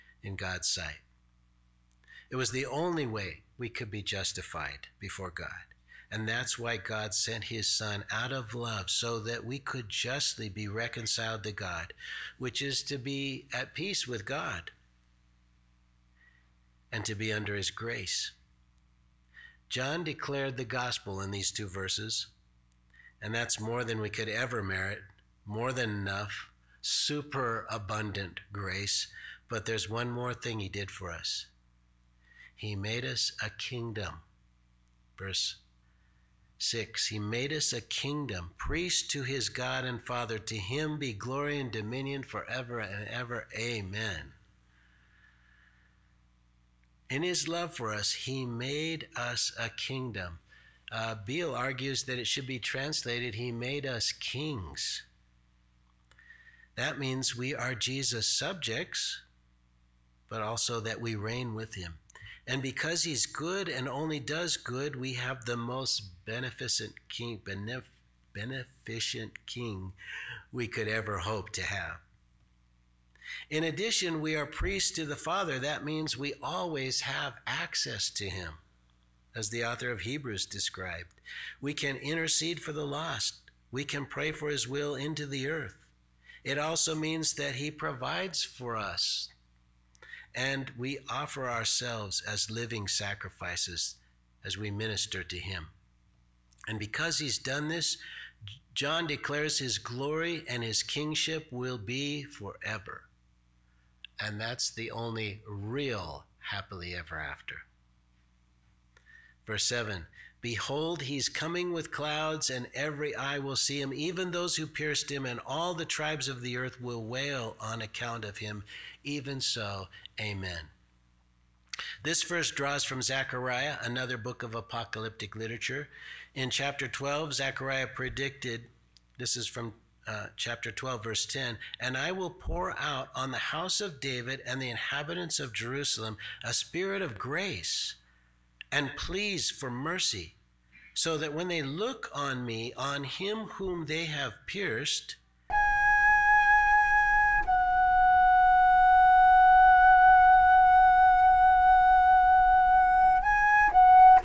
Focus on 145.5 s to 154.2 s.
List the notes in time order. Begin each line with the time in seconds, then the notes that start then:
145.50 G#5
147.44 F#5
153.22 G#5
153.71 F#5